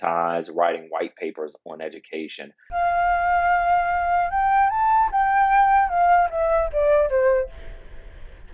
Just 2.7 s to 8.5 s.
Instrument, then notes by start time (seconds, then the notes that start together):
flute
2.70 F5
4.30 G5
4.69 A5
5.12 G5
5.89 F5
6.30 E5
6.72 D5
7.09 C5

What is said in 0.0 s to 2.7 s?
ties writing white papers on education